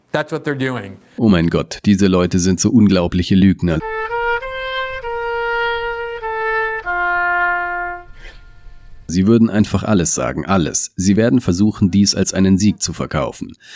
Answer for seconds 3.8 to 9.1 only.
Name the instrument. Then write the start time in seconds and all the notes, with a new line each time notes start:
oboe
3.80 A4
4.09 A#4
4.41 C5
5.02 A#4
6.21 A4
6.84 F4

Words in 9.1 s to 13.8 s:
Sie würden einfach alles sagen, alles. Sie werden versuchen, dies als einen Sieg zu verkaufen.